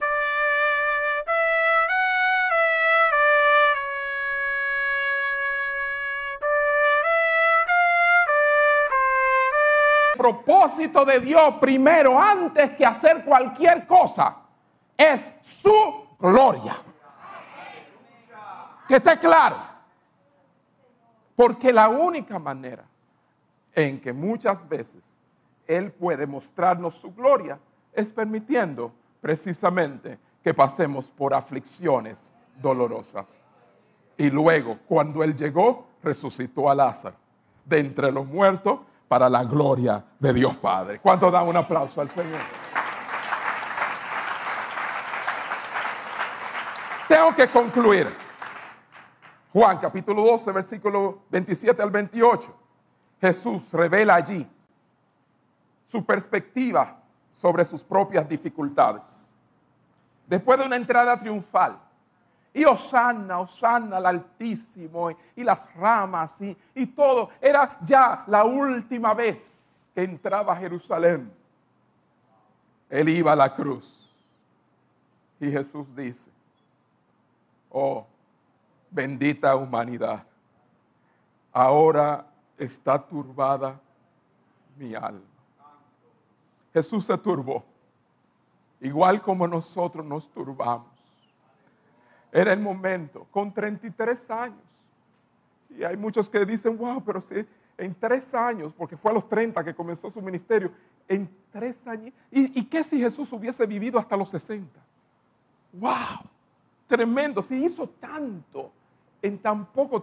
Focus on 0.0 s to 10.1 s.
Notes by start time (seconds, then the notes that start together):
0.00 D5
1.26 E5
1.88 F#5
2.50 E5
3.11 D5
3.74 C#5
6.41 D5
7.03 E5
7.67 F5
8.26 D5
8.90 C5
9.51 D5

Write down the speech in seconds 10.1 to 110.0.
propósito de Dios primero, antes que hacer cualquier cosa, es su gloria. Que esté claro. Porque la única manera en que muchas veces Él puede mostrarnos su gloria es permitiendo precisamente que pasemos por aflicciones dolorosas. Y luego, cuando Él llegó, resucitó a Lázaro de entre los muertos para la gloria de Dios Padre. ¿Cuánto dan un aplauso al Señor? Tengo que concluir. Juan capítulo 12, versículo 27 al 28. Jesús revela allí su perspectiva sobre sus propias dificultades. Después de una entrada triunfal, y Osana, Osana al Altísimo, y, las ramas y, y todo. Era ya la última vez que entraba a Jerusalén. Él iba a la cruz. Y Jesús dice, oh, bendita humanidad, ahora está turbada mi alma. Jesús se turbó, igual como nosotros nos turbamos. Era el momento, con 33 años. Y hay muchos que dicen, wow, pero si en tres años, porque fue a los 30 que comenzó su ministerio, en tres años. ¿Y, y qué si Jesús hubiese vivido hasta los 60? ¡Wow! Tremendo, si hizo tanto en tan poco